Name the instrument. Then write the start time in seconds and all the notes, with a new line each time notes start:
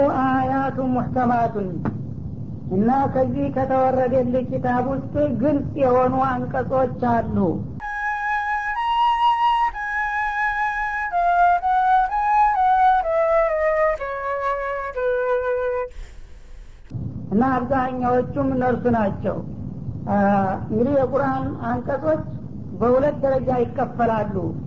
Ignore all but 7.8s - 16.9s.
flute
7.80 G#5
8.75 A#5
9.73 G#5
11.11 F5
11.60 F#5
12.08 G#5
12.55 F#5
13.03 E5
13.48 D#5
13.98 C#5
14.95 B4